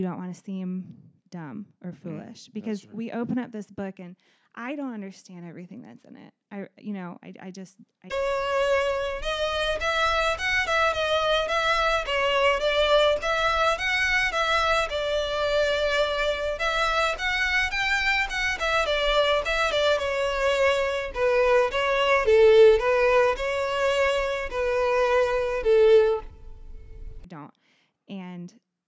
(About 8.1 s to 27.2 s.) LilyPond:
\new Staff \with { instrumentName = "violin" } { \time 4/4 \tempo 4 = 106 cis''2 dis''4 e''4 | fis''8 e''8 dis''4 e''4 cis''4 | d''4 e''4 fis''4 e''4 | d''2. e''4 |
fis''4 g''4 fis''8 e''8 d''4 | e''8 d''8 cis''2 b'4 | cis''4 a'4 b'4 cis''4~ | cis''4 b'2 a'4 | }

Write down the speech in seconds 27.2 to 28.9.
don't. And